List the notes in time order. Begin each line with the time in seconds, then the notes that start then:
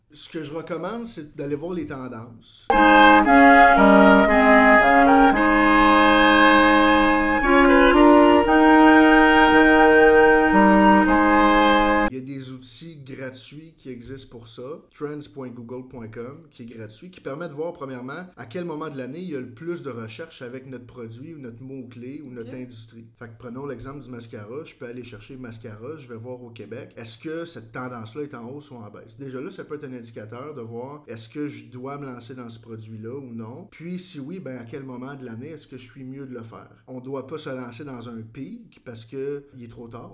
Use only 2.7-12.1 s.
2.70 G#3 D#4 C5 G#5
3.24 C#4 G#4 F5
3.76 G3 A#4 D#5
4.25 G#3 C4 G#4
4.78 C#3 C#4 F5
5.06 A#4 G5
5.31 G#3 D#4 C5 G#5
7.41 C#4 F4 C#5
7.68 B4
7.92 D4 A#4 A#5
8.43 D#4 G5
9.51 D#3
10.52 G3 A#5
11.06 G#3 C5 G#5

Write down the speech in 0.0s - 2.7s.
Ce que je recommande, c'est d'aller voir les tendances.